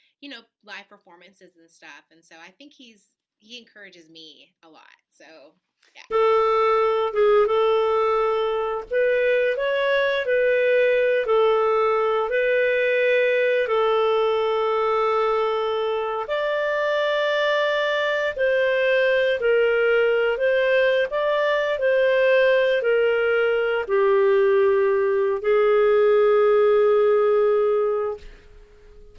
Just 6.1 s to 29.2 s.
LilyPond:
\new Staff \with { instrumentName = "clarinet" } { \time 4/4 \tempo 4 = 87 a'4. gis'8 a'2 | b'4 cis''4 b'4. a'8~ | a'4 b'2 a'4~ | a'2~ a'8. d''4~ d''16~ |
d''4.~ d''16 c''4. ais'8.~ | ais'8. c''4 d''4 c''4~ c''16~ | c''16 ais'4. g'2~ g'16 | gis'1 | }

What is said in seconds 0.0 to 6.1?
you know, live performances and stuff. And so I think he's he encourages me a lot. So yeah.